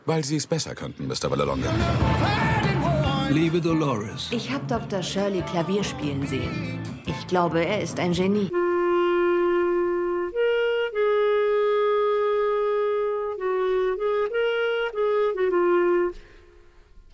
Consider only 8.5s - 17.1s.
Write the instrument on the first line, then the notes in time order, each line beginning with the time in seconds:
clarinet
8.50 F4
10.32 A#4
10.92 G#4
13.37 F#4
13.97 G#4
14.30 A#4
14.93 G#4
15.34 F#4
15.50 F4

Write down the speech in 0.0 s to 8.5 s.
Weil Sie es besser könnten, Mr. Vallalonga. Liebe Dolores. Ich habe Dr. Shirley Klavier spielen sehen. Ich glaube, er ist ein Genie.